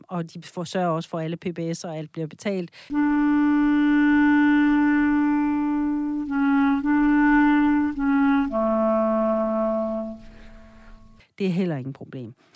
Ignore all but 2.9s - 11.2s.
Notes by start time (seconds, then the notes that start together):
2.90 D4
6.26 C#4
6.81 D4
7.93 C#4
8.48 A3